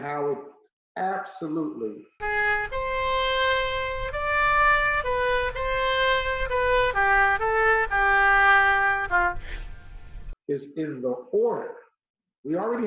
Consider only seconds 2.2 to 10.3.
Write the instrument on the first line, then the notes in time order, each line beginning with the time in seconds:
oboe
2.20 G#4
2.71 C5
4.12 D5
5.03 B4
5.54 C5
6.49 B4
6.94 G4
7.39 A4
7.90 G4
9.09 F4